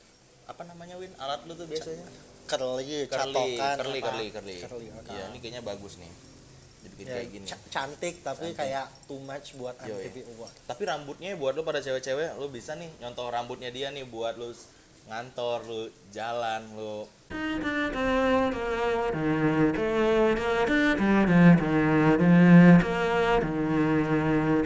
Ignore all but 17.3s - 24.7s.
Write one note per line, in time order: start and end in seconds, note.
17.31 17.61 D#4
17.62 17.92 D4
17.93 18.52 C4
18.52 19.13 A#3
19.13 19.74 D#3
19.76 20.37 A3
20.37 20.67 A#3
20.67 20.98 D4
20.98 21.27 G3
21.27 21.58 F3
21.59 22.19 D#3
22.19 22.80 F3
22.81 23.42 A#3
23.42 24.64 D#3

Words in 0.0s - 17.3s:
Apa namanya Win? Alat lu tuh biasanya? Curly, Curly, catokan, curly, curly, curly. Curly, oke. Iya, ini kayaknya bagus nih. Dibikin Ya, kayak gini. ca- cantik tapi Cantik. kayak too much buat Yo, MTV iya. Award. Tapi rambutnya buat lu pada cewek-cewek, lu bisa nih nyontoh rambutnya dia nih buat lu ngantor, lu jalan, lu